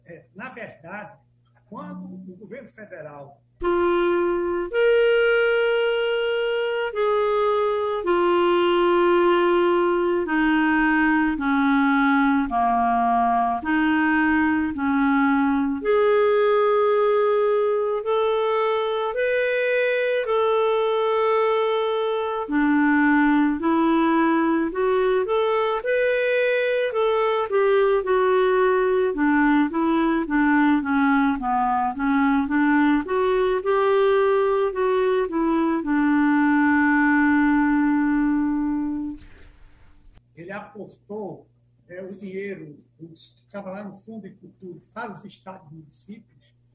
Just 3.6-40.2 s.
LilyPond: \new Staff \with { instrumentName = "clarinet" } { \time 4/4 \tempo 4 = 54 f'4 ais'2 gis'4 | f'2 dis'4 cis'4 | ais4 dis'4 cis'4 gis'4~ | gis'4 a'4 b'4 a'4~ |
a'4 d'4 e'4 fis'8 a'8 | b'4 a'8 g'8 fis'4 d'8 e'8 | d'8 cis'8 b8 cis'8 d'8 fis'8 g'4 | fis'8 e'8 d'2. | }